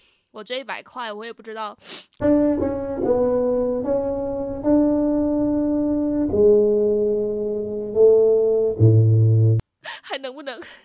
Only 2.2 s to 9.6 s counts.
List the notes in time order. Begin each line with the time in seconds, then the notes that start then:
2.20 D4
2.60 C#4
3.04 B3
3.84 C#4
4.63 D4
6.31 G#3
7.93 A3
8.78 A2